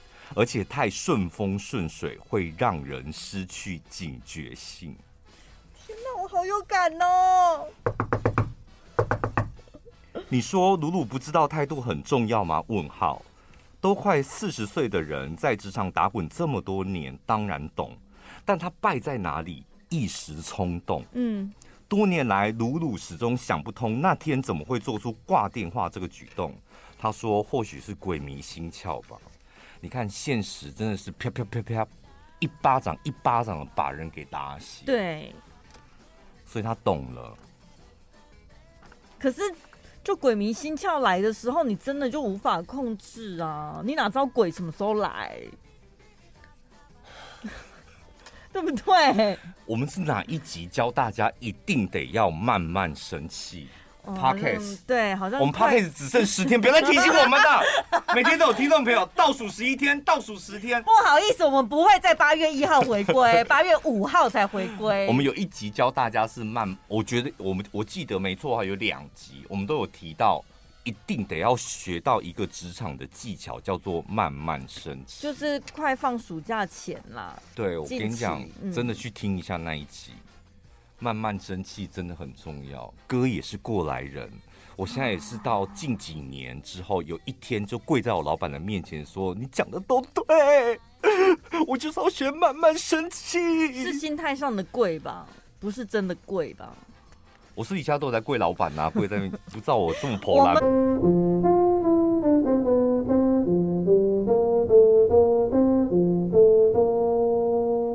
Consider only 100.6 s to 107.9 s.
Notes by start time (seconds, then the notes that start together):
100.60 C4
101.02 F3
101.43 F4
101.82 E4
102.22 D4
102.45 C4
102.64 B3
103.07 C4
103.45 F3
103.85 G3
104.26 A#3
104.68 A3
105.09 A#3
105.51 C4
105.90 F3
106.32 A3
106.74 A#3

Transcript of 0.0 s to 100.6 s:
而且太顺风顺水会让人失去警觉性。天哪，我好有感哦！你说鲁鲁不知道态度很重要吗？问号，都快四十岁的人在职场打滚这么多年，当然懂。但他败在哪里？一时冲动。嗯，多年来鲁鲁始终想不通，那天怎么会做出挂电话这个举动？他说，或许是鬼迷心窍吧。你看，现实真的是啪啪啪啪，一巴掌一巴掌的把人给打醒。对，所以他懂了。可是。就鬼迷心窍来的时候，你真的就无法控制啊！你哪知道鬼什么时候来，对不对？我们是哪一集教大家一定得要慢慢生气？Podcast 对，好像我们 Podcast 只剩十天，不要再提醒我们了。每天都有听众朋友倒数十一天，倒数十天。不好意思，我们不会在八月一号回归， 八月五号才回归。我们有一集教大家是慢，我觉得我们我记得没错，有两集，我们都有提到，一定得要学到一个职场的技巧，叫做慢慢升级。就是快放暑假前啦。对，我跟你讲，嗯、真的去听一下那一集。慢慢生气真的很重要。哥也是过来人，我现在也是到近几年之后，有一天就跪在我老板的面前说：“你讲的都对，我就是要学慢慢生气。”是心态上的跪吧，不是真的跪吧？我私底下都在跪老板呐， 跪在那，不知道我这么破烂吗？